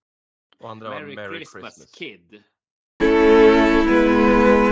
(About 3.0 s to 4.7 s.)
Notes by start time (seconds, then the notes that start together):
3.00 A3 C#4 E4 A4
3.86 G#3 B3 B4